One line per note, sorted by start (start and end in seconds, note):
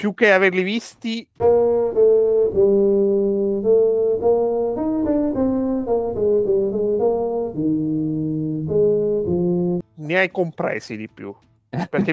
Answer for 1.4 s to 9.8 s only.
1.40 1.94 A#3
1.94 2.50 A3
2.54 3.63 G3
3.63 4.19 A3
4.21 4.76 A#3
4.76 5.04 D#4
5.04 5.33 D4
5.34 5.87 C4
5.87 6.15 A#3
6.15 6.43 G#3
6.45 6.71 G3
6.71 6.99 G#3
6.99 7.54 A#3
7.54 8.66 D#3
8.68 9.24 G#3
9.26 9.81 F3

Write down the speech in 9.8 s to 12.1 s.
ne hai compresi di più. Perché